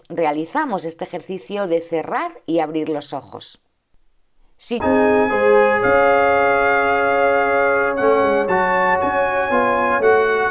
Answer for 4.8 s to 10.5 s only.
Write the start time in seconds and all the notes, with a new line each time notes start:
4.80 C4 D#4 G#4 G#5
5.29 G#3 G#4 C5
5.79 C#4 C#5 F5
7.96 A3 C#4 F#5
8.22 G#3
8.47 F#3 F#4 A5
9.00 C#4 G#5
9.50 B3 F4
9.99 A3 F#4 F#5